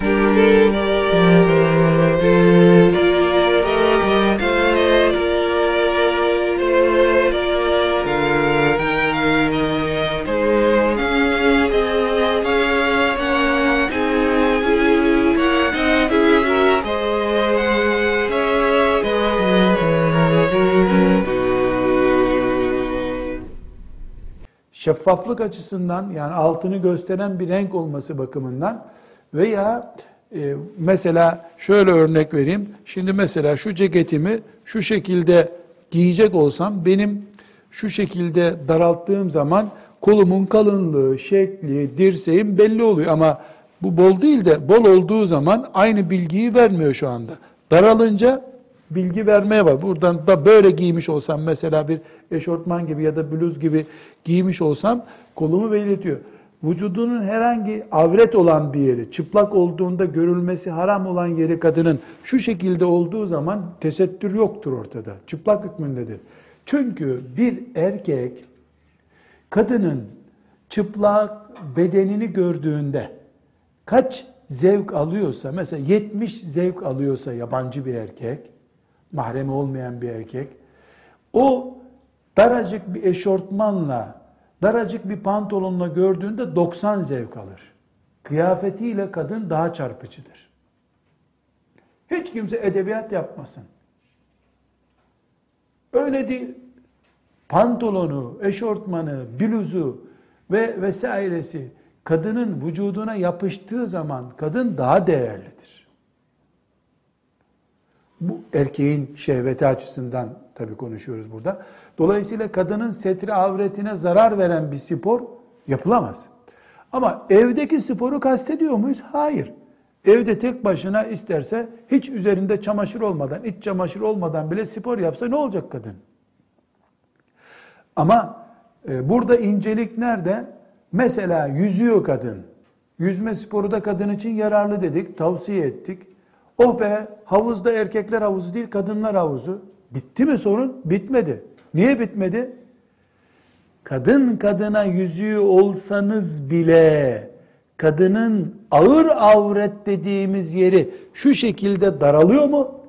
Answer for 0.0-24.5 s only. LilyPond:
<<
  \new Staff \with { instrumentName = "violin" } { \time 4/4 \tempo 4 = 82 ais'4 d''4 c''2 | d''4 dis''4 f''8 dis''8 d''4~ | d''4 c''4 d''4 f''4 | g''8 f''8 dis''4 c''4 f''4 |
dis''4 f''4 fis''4 gis''4~ | gis''4 fis''4 e''4 dis''4 | fis''4 e''4 dis''4 cis''4~ | cis''8 b'2.~ b'8 | }
  \new Staff \with { instrumentName = "violin" } { \time 4/4 g'8 a'8 ais'2 a'4 | ais'2 c''4 ais'4~ | ais'4 c''4 ais'2~ | ais'2 gis'2~ |
gis'4 cis''2 gis'4~ | gis'4 cis''8 dis''8 gis'8 ais'8 c''4~ | c''4 cis''4 b'4. ais'16 gis'16 | ais'4 fis'2. | }
  \new Staff \with { instrumentName = "viola" } { \time 4/4 d'4 g'2 f'4~ | f'4 g'4 f'2~ | f'1 | dis'2. cis'4 |
gis'2 cis'4 dis'4 | e'4. dis'8 e'8 fis'8 gis'4~ | gis'1 | fis'8 cis'8 dis'2. | }
  \new Staff \with { instrumentName = "cello" } { \time 4/4 g4. f8 e4 f4 | ais4 a8 g8 a4 ais4~ | ais4 a4 ais4 d4 | dis2 gis4 cis'4 |
c'4 cis'4 ais4 c'4 | cis'4 ais8 c'8 cis'4 gis4~ | gis4 cis'4 gis8 fis8 e4 | fis4 b,2. | }
>>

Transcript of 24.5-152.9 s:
Şeffaflık açısından yani altını gösteren bir renk olması bakımından veya e, mesela şöyle örnek vereyim. Şimdi mesela şu ceketimi şu şekilde giyecek olsam benim şu şekilde daralttığım zaman kolumun kalınlığı, şekli, dirseğim belli oluyor ama bu bol değil de bol olduğu zaman aynı bilgiyi vermiyor şu anda. Daralınca bilgi vermeye var. Buradan da böyle giymiş olsam mesela bir eşortman gibi ya da bluz gibi giymiş olsam kolumu belirtiyor. Vücudunun herhangi avret olan bir yeri, çıplak olduğunda görülmesi haram olan yeri kadının şu şekilde olduğu zaman tesettür yoktur ortada. Çıplak hükmündedir. Çünkü bir erkek kadının çıplak bedenini gördüğünde kaç zevk alıyorsa, mesela 70 zevk alıyorsa yabancı bir erkek, mahremi olmayan bir erkek, o daracık bir eşortmanla, daracık bir pantolonla gördüğünde 90 zevk alır. Kıyafetiyle kadın daha çarpıcıdır. Hiç kimse edebiyat yapmasın. Öyle değil. Pantolonu, eşortmanı, bluzu ve vesairesi kadının vücuduna yapıştığı zaman kadın daha değerlidir. Bu erkeğin şehveti açısından tabii konuşuyoruz burada. Dolayısıyla kadının setri avretine zarar veren bir spor yapılamaz. Ama evdeki sporu kastediyor muyuz? Hayır. Evde tek başına isterse hiç üzerinde çamaşır olmadan, iç çamaşır olmadan bile spor yapsa ne olacak kadın? Ama e, burada incelik nerede? Mesela yüzüyor kadın. Yüzme sporu da kadın için yararlı dedik, tavsiye ettik. Oh be havuzda erkekler havuzu değil kadınlar havuzu. Bitti mi sorun? Bitmedi. Niye bitmedi? Kadın kadına yüzüğü olsanız bile kadının ağır avret dediğimiz yeri şu şekilde daralıyor mu?